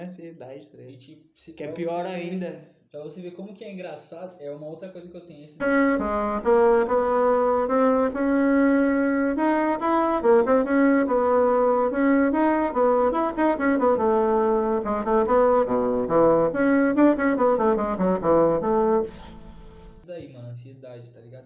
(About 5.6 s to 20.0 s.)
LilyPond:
\new Staff \with { instrumentName = "bassoon" } { \time 4/4 \tempo 4 = 143 cis'4 gis4 ais4 b4~ | b4 c'4 cis'2~ | cis'4 dis'4 e'4 ais8 c'8 | cis'4 b2 cis'4 |
dis'4 b4 e'8 dis'8 cis'8 b8 | a2 gis8 a8 b4 | b,4 e4 cis'4 d'8 cis'8 | b8 a8 gis8 fis8 e4 a4 | }